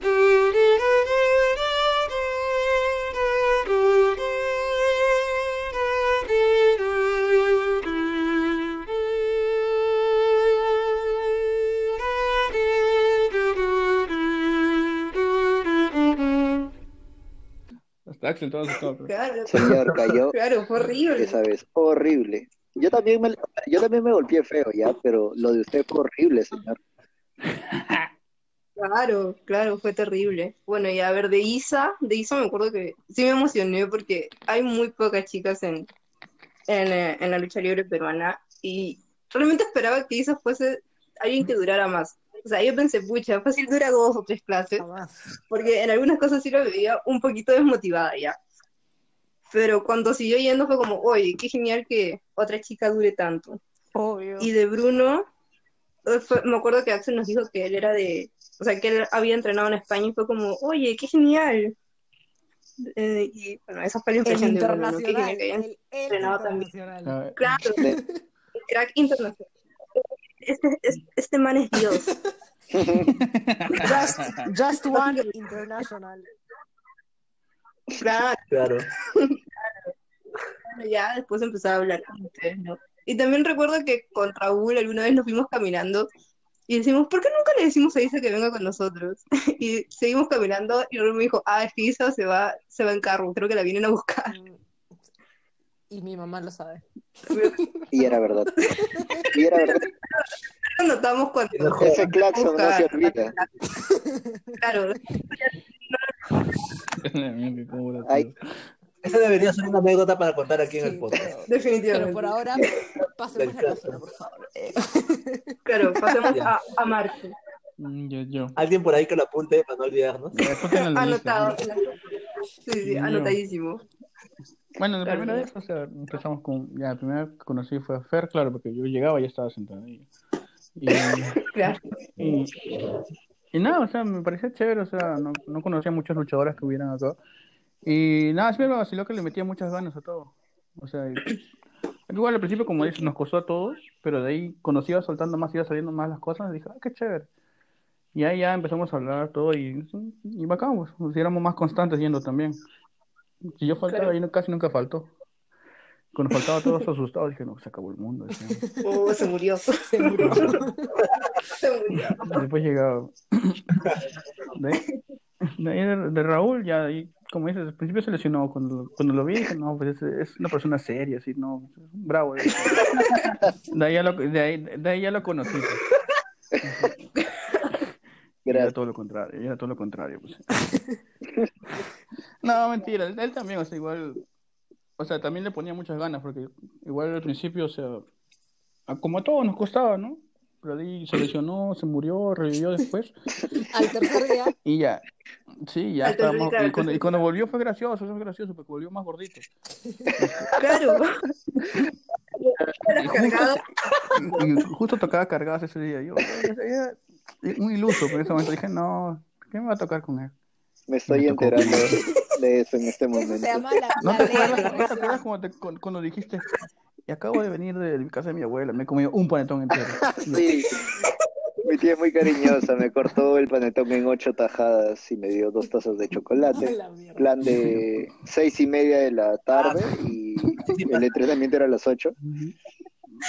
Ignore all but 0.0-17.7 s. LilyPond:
\new Staff \with { instrumentName = "violin" } { \time 4/4 \tempo 4 = 115 g'4 a'8 b'8 c''4 d''4 | c''2 b'4 g'4 | c''2. b'4 | a'4 g'2 e'4~ |
e'4 a'2.~ | a'2. b'4 | a'4. g'8 fis'4 e'4~ | e'4 fis'4 e'8 d'8 cis'4 | }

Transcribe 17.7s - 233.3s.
Hasta Axel todo asustado. pero- Claro, Señor, cayó claro, fue horrible. esa vez. Horrible. Yo también me, yo también me golpeé feo ya, pero lo de usted fue horrible, señor. Claro, claro, fue terrible. Bueno, y a ver, de Isa, de Isa me acuerdo que sí me emocioné porque hay muy pocas chicas en, en, eh, en la lucha libre peruana y realmente esperaba que Isa fuese alguien que durara más. O sea, yo pensé, pucha, fácil dura dos o tres clases, porque en algunas cosas sí lo veía un poquito desmotivada ya. Pero cuando siguió yendo fue como, oye, qué genial que otra chica dure tanto. Obvio. Y de Bruno, eh, fue- me acuerdo que Axel nos dijo que él era de, o sea, que él había entrenado en España y fue como, oye, qué genial. Eh, y bueno, esa fue la El impresión de internacional. genial que hayan- El, el entrenado también. Claro, el crack internacional. Este, este, este man es Dios. Just, just one international. Claro, Claro. bueno, ya después empezó a hablar con ustedes, ¿no? Y también recuerdo que con Raúl alguna vez nos fuimos caminando y decimos, ¿por qué nunca le decimos a Isa que venga con nosotros? Y seguimos caminando y Raúl me dijo, ah, es que Isa se va, se va en carro, creo que la vienen a buscar. Y mi mamá lo sabe. Y era verdad. Y era verdad. Notamos cuando, Ese claxon no se olvida. claro, Ay. Esa debería ser una anécdota para contar aquí en Sí, el podcast. pero, definitivamente. pero por ahora, pasemos Del la página, por favor. Claro, pasemos a, a Marco. Mm, Yo, yo. Alguien por ahí que lo apunte para no olvidarnos. En Anotado. sí. Sí, Yo. anotadísimo. Bueno, la Claro. primera vez, o sea, empezamos con, ya, la primera que conocí fue a Fer, claro, porque yo llegaba y ya estaba sentado ahí. Y, Claro. y, y nada, o sea, me parecía chévere, o sea, no, no conocía muchos luchadores que hubieran acá. Y nada, siempre me vaciló que le metía muchas ganas a todo. O sea, y- igual al principio, como dices, nos costó a todos, pero de ahí, cuando se iba soltando más, iba saliendo más las cosas, dije, ah, qué chévere. Y ahí ya empezamos a hablar todo y, y o sea, éramos más constantes yendo también. Si yo faltaba, Claro. ahí no- casi nunca faltó. Cuando faltaba todos asustados, dije, no, se acabó el mundo. Oh, se murió. Se murió. Se murió. Después llegaba. De, de- de Raúl, ya ahí, como dices, al principio se lesionó. Cuando, cuando lo vi, dije, no, pues es, es una persona seria, así, no, es un bravo. De, de ahí, ya lo, de, ahí, de ahí ya lo conocí. pues. Era Gracias. todo lo contrario, era todo lo contrario. Pues. No, mentira, él, él también, o sea, igual, o sea, también le ponía muchas ganas, porque igual al principio, o sea, como a todos nos costaba, ¿no? Pero ahí se lesionó, se murió, revivió después, Al tercer día, y ya, sí, ya estábamos, y cuando, y tercer cuando volvió fue gracioso, eso es gracioso, porque volvió más gordito. Claro. Y justo, y justo tocaba cargadas ese día, yo, era un iluso, pero en ese momento dije, no, ¿qué me va a tocar con él? Me estoy Me enterando de eso en este eso momento. se llama la, ¿No la te acuerdas, ¿no te acuerdas cuando, te- cuando dijiste, y acabo de venir de mi casa de mi abuela, me he comido un panetón entero? Sí. Mi tía es muy cariñosa, me cortó el panetón en ocho tajadas y me dio dos tazas de chocolate. Plan de seis y media de la tarde y el entrenamiento era a las ocho